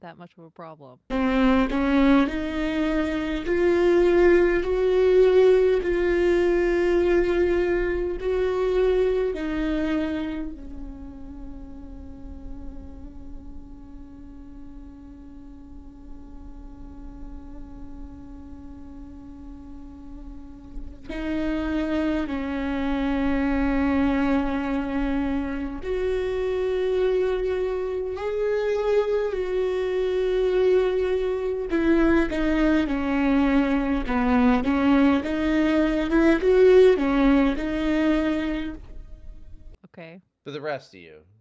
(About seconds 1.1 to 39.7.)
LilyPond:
\new Staff \with { instrumentName = "viola" } { \time 4/4 \tempo 4 = 51 c'8 cis'8 dis'4 f'4 fis'4 | f'2 fis'4 dis'4 | cis'1~ | cis'1~ |
cis'4 dis'4 cis'2~ | cis'4 fis'2 gis'4 | fis'2 e'8 dis'8 cis'4 | b8 cis'8 dis'8. e'16 fis'8 cis'8 dis'4 | }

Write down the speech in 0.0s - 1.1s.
that much of a problem.